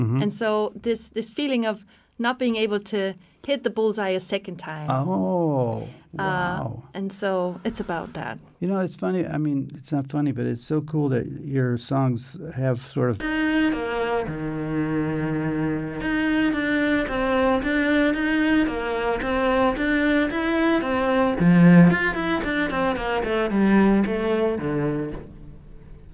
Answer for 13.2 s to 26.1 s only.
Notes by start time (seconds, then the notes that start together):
13.20 D#4
13.72 A#3
14.27 D#3
16.01 D#4
16.53 D4
17.08 C4
17.62 D4
18.14 D#4
18.66 A#3
19.22 C4
19.76 D4
20.30 E4
20.81 C4
21.39 F3
21.90 F4
22.14 E4
22.43 D4
22.70 C4
22.96 A#3
23.24 A3
23.50 G3
24.06 A3
24.58 D3